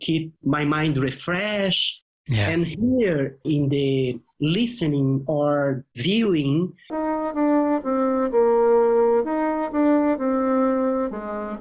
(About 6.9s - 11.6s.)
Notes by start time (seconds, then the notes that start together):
6.90 D#4
7.34 D4
7.83 C4
8.31 A#3
9.24 D#4
9.71 D4
10.18 C4
11.10 G#3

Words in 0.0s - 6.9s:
keep my mind refreshed? Yeah. And here in the listening or viewing,